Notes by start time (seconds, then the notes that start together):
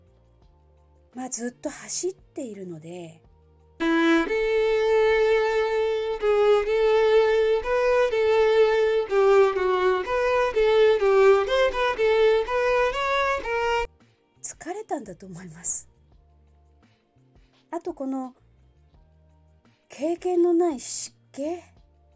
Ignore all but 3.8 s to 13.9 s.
3.80 E4
4.28 A4
6.20 G#4
6.66 A4
7.63 B4
8.10 A4
9.09 G4
9.56 F#4
10.05 B4
10.54 A4
10.99 G4
11.47 C5
11.72 B4
11.96 A4
12.46 B4
12.92 C#5
13.43 A#4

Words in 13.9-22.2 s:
疲れたんだと思います。あとこの経験のない湿気